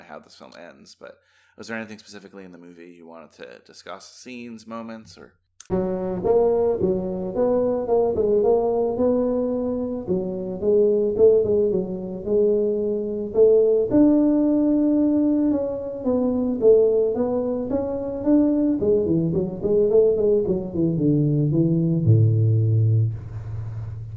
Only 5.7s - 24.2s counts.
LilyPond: \new Staff \with { instrumentName = "tuba" } { \time 4/4 \tempo 4 = 110 fis4 ais4 fis4 b4 | ais8 gis8 ais4 b2 | fis4 gis4 a8 gis8 fis4 | gis2 a4 d'4~ |
d'2 cis'4 b4 | a4 b4 cis'4 d'4 | gis8 e8 fis8 gis8 a8 gis8 fis8 e8 | d4 e4 a,2 | }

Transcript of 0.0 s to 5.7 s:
of how this film ends but was there anything specifically in the movie you wanted to discuss? Scenes moments or?